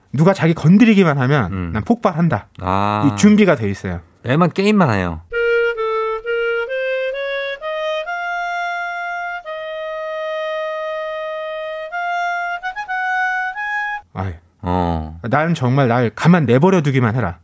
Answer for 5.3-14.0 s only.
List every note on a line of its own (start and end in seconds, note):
5.32 5.75 A#4
5.75 6.20 A4
6.24 6.67 A#4
6.67 7.12 C5
7.12 7.58 C#5
7.60 8.05 D#5
8.05 9.42 F5
9.44 11.90 D#5
11.90 12.59 F5
12.61 12.73 F#5
12.74 12.86 G#5
12.87 13.54 F#5
13.54 14.00 G#5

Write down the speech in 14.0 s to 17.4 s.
아유, 어. 나는 정말 날 가만 내버려 두기만 해라.